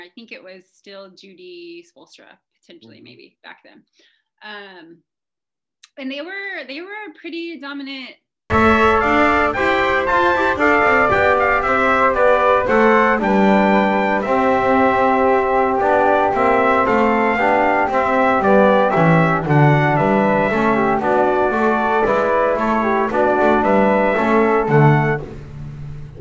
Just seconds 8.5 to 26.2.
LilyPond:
<<
  \new Staff \with { instrumentName = "trumpet" } { \time 4/4 \tempo 4 = 115 e''4 f''4 g''4 a''4 | f''4 g''8 f''8 e''4 d''4 | fis''4 g''2 e''4~ | e''2 d''4 e''4 |
f''2 e''4 d''4 | e''4 fis''4 e''2 | d''2. cis''4 | d''4 e''2 fis''4 | }
  \new Staff \with { instrumentName = "flute" } { \time 4/4 cis''4 d''4 c''2 | d''2 c''4 b'4 | c''4 b'2 g'4~ | g'1 |
a'4 g'2.~ | g'4 fis'4 b'4 a'8 g'8 | fis'4 a'4 b'4 a'8 g'8 | fis'4 b'4 a'2 | }
  \new Staff \with { instrumentName = "trombone" } { \time 4/4 a'2 g'4 f'8 g'8 | a'4 g'2. | a'4 d'2 c'4~ | c'2 d'4 c'4~ |
c'4 d'4 c'4 b4 | cis'4 d'2 cis'4 | d'4 fis'4 e'2 | d'2 cis'4 a4 | }
  \new Staff \with { instrumentName = "double bass" } { \time 4/4 a4 d'4 e'4 f'8 e'8 | d'8 c'8 b4 c'4 b4 | a4 g2 c'4~ | c'2 b4 ais4 |
a4 b4 c'4 g4 | e4 d4 g4 a4 | b4 a4 gis4 a4 | b8 a8 g4 a4 d4 | }
>>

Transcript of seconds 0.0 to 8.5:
I think it was still Judy Spoelstra, potentially, mm-hmm. maybe back then. Um, and they were they were a pretty dominant,